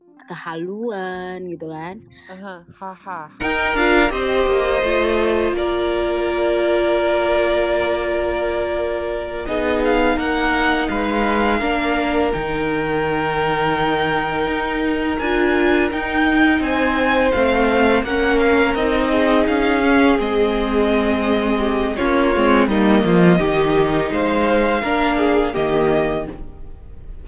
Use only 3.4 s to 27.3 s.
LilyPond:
<<
  \new Staff \with { instrumentName = "violin" } { \time 4/4 \tempo 4 = 84 g''8 f''8 dis''2 d''4~ | d''1~ | d''8 dis''8 f''8 fis''4 f''4.~ | f''8 g''2.~ g''8~ |
g''8 gis''4 g''4 gis''4 f''8~ | f''8 fis''8 f''8 dis''4 f''4 dis''8~ | dis''2 cis''4 dis''4~ | dis''4 f''2 dis''4 | }
  \new Staff \with { instrumentName = "violin" } { \time 4/4 ais'4 c''2 ais'4~ | ais'1~ | ais'8 gis'4 ais'4 b'4 ais'8~ | ais'1~ |
ais'2~ ais'8 c''4.~ | c''8 ais'4. gis'2~ | gis'4. g'8 f'4 dis'8 f'8 | g'4 c''4 ais'8 gis'8 g'4 | }
  \new Staff \with { instrumentName = "viola" } { \time 4/4 dis'8 f'8 g'4 f'2~ | f'1~ | f'8 dis'2. d'8~ | d'8 dis'2.~ dis'8~ |
dis'8 f'4 dis'2 c'8~ | c'8 cis'4 dis'4. cis'8 c'8~ | c'2 cis'8 c'8 ais4 | dis'2 d'4 ais4 | }
  \new Staff \with { instrumentName = "cello" } { \time 4/4 dis'8 d'8 c'8 ais8 a4 ais4~ | ais1~ | ais8 b4 ais4 gis4 ais8~ | ais8 dis2. dis'8~ |
dis'8 d'4 dis'4 c'4 a8~ | a8 ais4 c'4 cis'4 gis8~ | gis2 ais8 gis8 g8 f8 | dis4 gis4 ais4 dis4 | }
>>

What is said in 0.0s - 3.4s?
kehaluan gitu kan. Uh, haha.